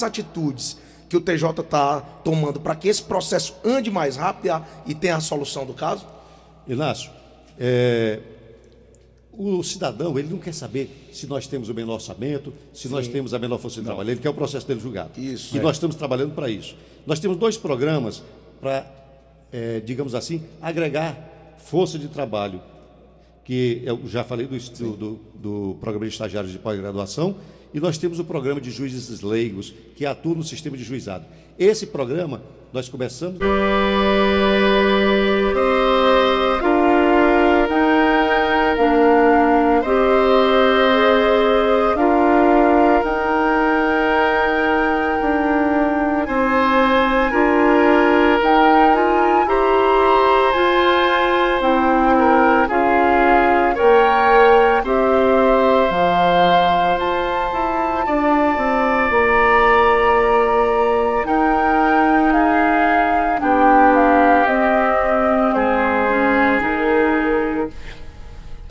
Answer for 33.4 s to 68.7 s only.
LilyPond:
<<
  \new Staff \with { instrumentName = "flute" } { \time 4/4 \tempo 4 = 56 d''2 dis''4 f''4 | g''4 f''4 dis''2 | f''4 g''2. | gis''2 g''8 gis''8 ais''4 |
gis''4 g''4 f''4 g''4 | e''4 f''4 a''2 | ais''2 g''4 f''4 | g''8 f''8 dis''4 c''4 ais'4 | }
  \new Staff \with { instrumentName = "oboe" } { \time 4/4 b'2 c''4 ais'4~ | ais'2 c''2 | ais'1 | c''4 ais'2 c''4~ |
c''4. ais'8 gis'4 cis''4 | c''2. d''4~ | d''2 ais'4 gis'4 | g'2 gis'2 | }
  \new Staff \with { instrumentName = "clarinet" } { \time 4/4 g'2. f'4 | dis'4 d'4 g'4 gis'4 | f'4 dis'2.~ | dis'4 f'4 dis'8 f'8 g'4 |
f'4 e'4 f'4 ais'4 | g'4 f'2.~ | f'2 dis'2 | d'4 c'4. cis'8 dis'4 | }
  \new Staff \with { instrumentName = "bassoon" } { \time 4/4 g2 c'4 d'4 | dis'4 ais4 c'2 | d'4 dis'2 d'4 | c'4 d'4 dis'4 e'4 |
f'4 c'4 cis'4 ais4 | c'4 f4 f'8 e'8 d'8 c'8 | ais2 dis'2 | b4 c'4 gis4 dis4 | }
>>